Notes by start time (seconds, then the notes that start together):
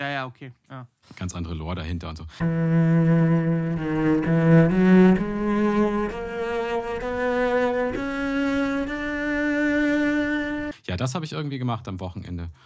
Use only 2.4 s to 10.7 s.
2.40 E3
3.76 D#3
4.26 E3
4.70 F#3
5.17 G#3
6.09 A#3
7.01 B3
7.95 C#4
8.87 D4